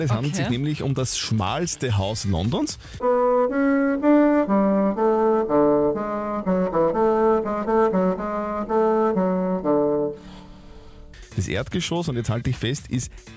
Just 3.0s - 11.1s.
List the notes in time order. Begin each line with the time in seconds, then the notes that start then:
3.00 B3
3.49 C#4
4.01 D4
4.47 G3
4.95 A3
5.47 D3
5.93 G#3
6.45 F#3
6.71 E3
6.92 A3
7.44 G#3
7.65 A3
7.91 F#3
8.16 G#3
8.68 A3
9.14 F#3
9.62 D3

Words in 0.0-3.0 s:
Es handelt Okay. sich nämlich um das schmalste Haus Londons.